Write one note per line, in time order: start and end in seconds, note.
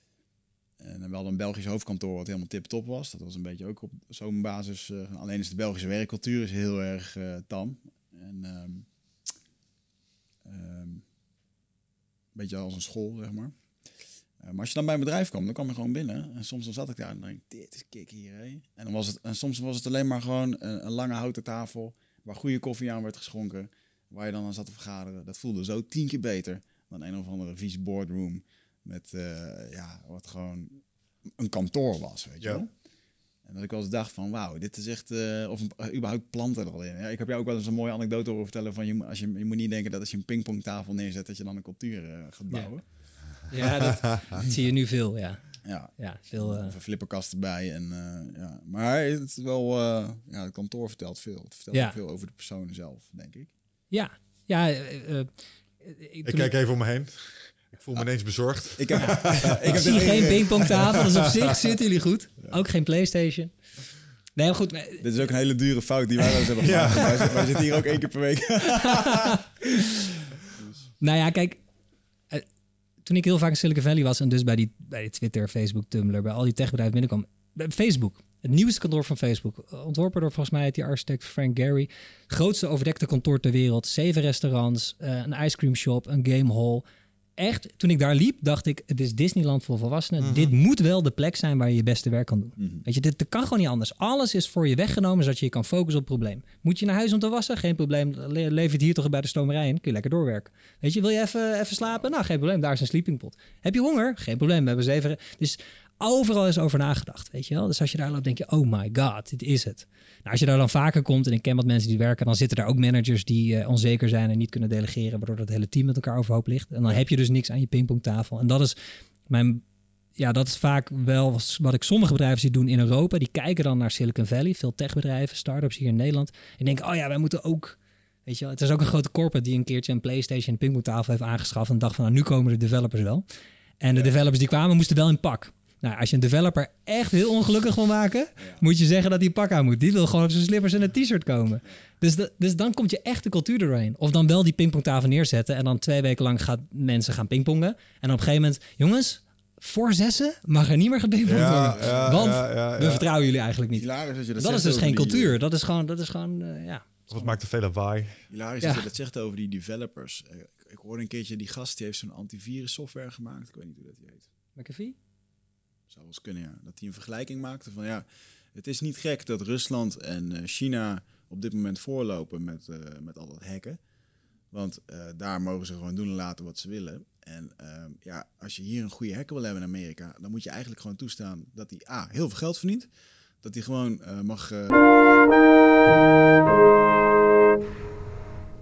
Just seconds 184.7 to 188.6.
184.70 185.28 D4
184.70 185.28 F4
184.70 186.44 A#4
184.70 185.29 F5
185.28 185.85 D#4
185.28 187.60 D#4
185.28 186.45 G5
185.86 186.44 D#3
186.46 187.62 G#3
186.46 187.61 G#4
186.46 187.61 C5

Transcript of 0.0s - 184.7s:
En we hadden een Belgisch hoofdkantoor wat helemaal tip-top was. Dat was een beetje ook op zo'n basis. alleen is de Belgische werkcultuur is heel erg tam. En ehm, ehm, beetje als een school, zeg maar. Eh, maar als je dan bij een bedrijf kwam, dan kwam je gewoon binnen. En soms dan zat ik daar en dan denk ik, dit is kik hier, hè. En, dan was het, en soms was het alleen maar gewoon een, een lange houten tafel... waar goede koffie aan werd geschonken... waar je dan aan zat te vergaderen. Dat voelde zo tien keer beter dan een of andere vies boardroom... met, eh, ja, wat gewoon een kantoor was, weet je Ja. wel. En dat ik wel eens dacht van, wauw, dit is echt... eh, of een, eh, überhaupt planten er al in. Ja, ik heb jou ook wel eens een mooie anekdote horen vertellen van... Je, moet- als je, je moet niet denken dat als je een pingpongtafel neerzet... dat je dan een cultuur eh, gaat bouwen. Ja, dat, dat zie je nu veel, ja. Ja, Ja, veel... eh, Of een flipperkast erbij. En, eh, ja. Maar het is wel, eh, ja, het kantoor vertelt veel. Het vertelt Ja. ook veel over de persoon zelf, denk ik. ja, ja. Ik kijk even om me heen. Ik voel me ineens bezorgd. Ik heb, Ik, heb zie geen pingpongtafel, dus op zich zitten jullie goed. Ook geen Playstation. Nee, maar goed. maar- Dit is ook een hele dure fout die wij wel eens hebben Ja. gemaakt. Wij, zitten- wij zitten hier ook één keer per week. Nou ja, kijk. eh, Toen ik heel vaak in Silicon Valley was en dus bij die, bij die Twitter, Facebook, Tumblr, bij al die techbedrijven binnenkwam. Facebook, het nieuwste kantoor van Facebook. Ontworpen door volgens mij die architect Frank Gehry. Grootste overdekte kantoor ter wereld. Zeven restaurants, eh, een ice cream shop, een game hall. Echt, toen ik daar liep, dacht ik, het is Disneyland voor volwassenen. Mhm. Dit moet wel de plek zijn waar je je beste werk kan doen. Mhm. Weet je, dit, dit kan gewoon niet anders. Alles is voor je weggenomen, zodat je je kan focussen op het probleem. Moet je naar huis om te wassen? Geen probleem. Le leef het hier toch bij de stomerij in. Kun je lekker doorwerken. Weet je, wil je even, even slapen? Nou, geen probleem. Daar is een sleepingpot. Heb je honger? Geen probleem. We hebben zeven. Dus overal is over nagedacht, weet je wel. Dus als je daar loopt, denk je, oh my god, dit is het. Nou, als je daar dan vaker komt, en ik ken wat mensen die werken, dan zitten daar ook managers die eh, onzeker zijn en niet kunnen delegeren, waardoor het hele team met elkaar overhoop ligt. En dan heb je dus niks aan je pingpongtafel. En dat is mijn ja, dat is vaak wel wat ik sommige bedrijven zie doen in Europa. Die kijken dan naar Silicon Valley, veel techbedrijven, start-ups hier in Nederland. En denken, oh ja, wij moeten ook... Weet je wel, het is ook een grote corporate die een keertje een PlayStation en pingpongtafel heeft aangeschaft. En dacht van, nou, nu komen de developers wel. En de developers die kwamen, moesten wel in pak. Nou, als je een developer echt heel ongelukkig wil maken, moet je zeggen dat hij pak aan moet. Die wil gewoon op zijn slippers en een t-shirt komen. Dus, de- dus dan komt je echt de cultuur er doorheen. Of dan wel die pingpongtafel neerzetten en dan twee weken lang gaan mensen gaan pingpongen. En op een gegeven moment, jongens, voor zessen mag er niet meer gepingpongd Ja, worden. ja, want ja, ja, we vertrouwen jullie eigenlijk niet. Hilarisch dat je dat, Dat, is dus geen die, cultuur. Dat is gewoon, dat is gewoon eh, ja. Wat maakt er veel lawaai? Hilarisch Ja. dat je dat zegt over die developers. Eh, Ik, ik hoorde een keertje, die gast die heeft zo'n antivirus software gemaakt. Ik weet niet hoe dat die heet. McAfee? Zou wel kunnen, ja. Dat hij een vergelijking maakte van ja, het is niet gek dat Rusland en eh, China op dit moment voorlopen met, eh, met al dat hacken. Want eh, daar mogen ze gewoon doen en laten wat ze willen. En ehm, ja, als je hier een goede hacker wil hebben in Amerika, dan moet je eigenlijk gewoon toestaan dat hij A, heel veel geld verdient. Dat hij gewoon mag,